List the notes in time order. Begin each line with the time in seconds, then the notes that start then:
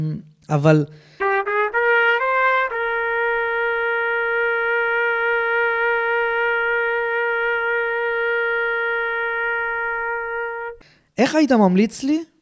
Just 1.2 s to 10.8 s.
1.20 G4
1.45 G#4
1.73 A#4
2.19 C5
2.70 A#4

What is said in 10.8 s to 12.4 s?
איך היית ממליץ לי,